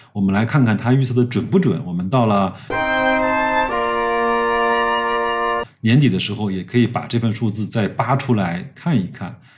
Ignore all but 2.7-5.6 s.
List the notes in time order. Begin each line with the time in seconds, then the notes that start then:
2.70 C4 D#4 C5 G5
3.22 A5
3.68 A#3 F4 D5 A#5